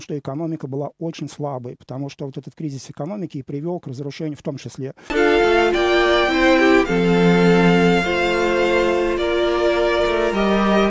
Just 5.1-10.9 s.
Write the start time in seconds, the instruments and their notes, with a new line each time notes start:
5.10 cello D4, viola F4, violin A4
5.16 violin F5
5.43 cello A3
5.73 cello A#3, violin D5 G5
6.27 cello C4, viola E4, violin C5
6.58 violin G4
6.84 cello F3, viola C4, violin A4 F5
8.02 cello A3, viola F4, violin C5
9.17 cello A#3, violin A#4 D5
10.06 cello A3
10.32 cello G3, viola G4, violin D#5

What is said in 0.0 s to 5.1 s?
что экономика была очень слабой, потому что вот этот кризис экономики и привел к разрушению, в том числе